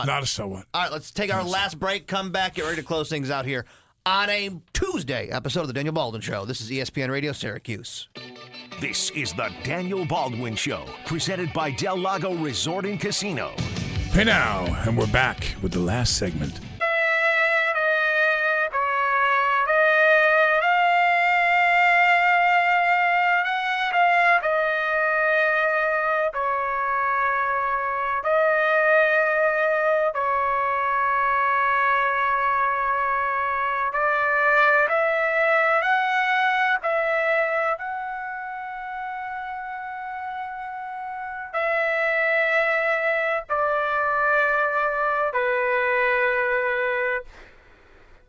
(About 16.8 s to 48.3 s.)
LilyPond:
\new Staff \with { instrumentName = "trumpet" } { \time 4/4 \tempo 4 = 63 e''4 dis''4 cis''4 dis''4 | f''2. fis''8 f''8 | dis''2 cis''2 | dis''2 cis''2~ |
cis''2 d''4 e''4 | fis''4 e''4 fis''2~ | fis''2 e''2 | d''2 b'2 | }